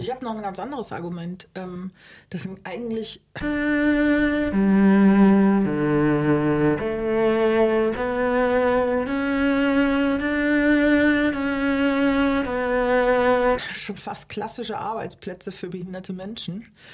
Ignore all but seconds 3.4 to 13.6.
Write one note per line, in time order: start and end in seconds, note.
3.41 4.52 D4
4.52 5.65 G3
5.65 6.78 D3
6.79 7.92 A3
7.96 9.07 B3
9.07 10.19 C#4
10.19 11.32 D4
11.32 12.45 C#4
12.45 13.58 B3